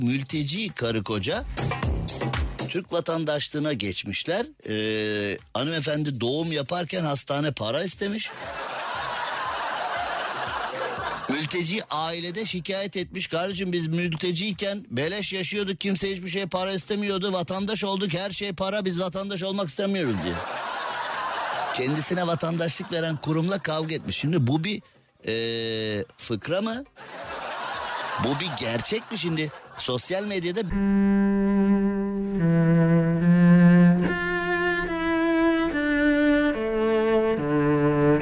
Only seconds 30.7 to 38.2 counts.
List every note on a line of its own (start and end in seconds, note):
30.71 32.38 G3
32.38 33.20 E3
33.20 34.03 F3
34.07 34.87 F4
34.87 35.70 E4
35.72 36.54 D4
36.54 37.37 A3
37.37 38.21 D3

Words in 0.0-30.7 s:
mülteci karı koca Türk vatandaşlığına geçmişler. Ee, hanımefendi doğum yaparken hastane para istemiş. Mülteci ailede şikayet etmiş. Kardeşim biz mülteciyken beleş yaşıyorduk. Kimse hiçbir şey para istemiyordu. Vatandaş olduk her şey para biz vatandaş olmak istemiyoruz diye. Kendisine vatandaşlık veren kurumla kavga etmiş. Şimdi bu bir ee, fıkra mı? Bu bir gerçek mi şimdi? Sosyal medyada